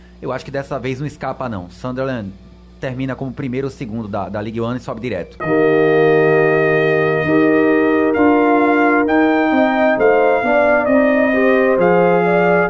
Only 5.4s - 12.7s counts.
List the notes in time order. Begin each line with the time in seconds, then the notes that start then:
5.40 D#3 A#3 G4 D#5
7.23 D#4 G4 A#4
8.13 D4 F4 F5
9.06 D#4 G5
9.50 C4 D#5
9.97 A3 C5 F5
10.42 B3 D4 D5
10.85 C4 D#4 D#5
11.33 G4 C5
11.77 F3 G#4 F5
12.24 D5